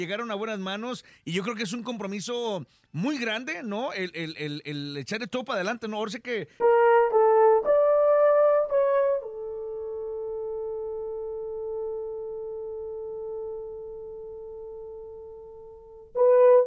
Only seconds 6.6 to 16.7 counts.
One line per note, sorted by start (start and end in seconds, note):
6.60 7.11 A#4
7.11 7.63 A4
7.65 8.69 D5
8.69 9.22 C#5
9.22 16.13 A4
16.15 16.66 B4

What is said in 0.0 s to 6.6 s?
llegaron a buenas manos y yo creo que es un compromiso muy grande, ¿no? El, el, el, el echarle todo para adelante, ¿no? Ahora sí que